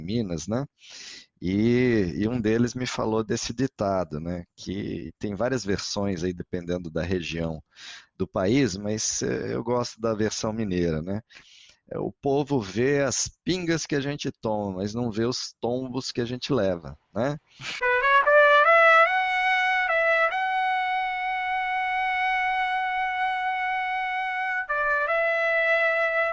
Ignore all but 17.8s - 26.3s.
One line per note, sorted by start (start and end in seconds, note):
17.81 18.01 B4
18.01 18.22 C#5
18.25 18.64 D5
18.64 19.05 E5
19.05 19.88 F#5
19.88 20.30 E5
20.30 24.68 F#5
24.68 25.07 D5
25.07 26.32 E5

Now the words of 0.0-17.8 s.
Minas, né? E, e, um deles me falou desse ditado, né? Que tem várias versões aí dependendo da região do país, mas eh, eu gosto da versão mineira, né? É, o povo vê as pingas que a gente toma, mas não vê os tombos que a gente leva, né?